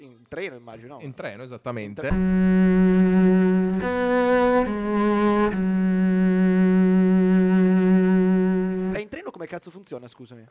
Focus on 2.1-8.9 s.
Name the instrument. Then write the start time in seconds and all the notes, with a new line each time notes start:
cello
2.10 F#3
3.82 B3
4.66 G#3
5.52 F#3